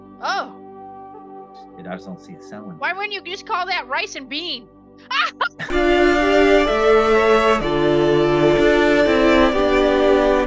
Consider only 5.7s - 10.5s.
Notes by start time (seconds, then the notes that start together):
5.70 D4 F4 D5 F5
6.20 G4
6.64 A3 A4 E5
7.14 C#5
7.60 D3 F4 A4 D5
8.58 D4
9.05 C4 E4
9.52 B3 D4 G4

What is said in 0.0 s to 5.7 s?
Oh, Dude, I just don't see it selling. why wouldn't you just call that rice and bean?